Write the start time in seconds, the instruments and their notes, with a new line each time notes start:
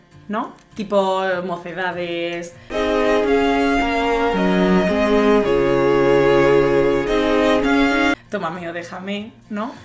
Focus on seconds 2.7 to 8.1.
2.70 cello C4, viola D#4, violin G#4 D#5
3.24 cello C#4, viola C#4, violin F5
3.80 cello A#3, violin A#4
4.33 cello F#3, violin D#5
4.87 cello G#3, viola C4, violin G#4
5.43 cello C#3, viola F4, violin C#5
7.06 cello C4, viola D#4, violin D#5
7.60 viola C#4, cello C#4, violin F5
7.91 viola D#4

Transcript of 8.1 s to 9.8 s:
tómame o déjame, ¿no?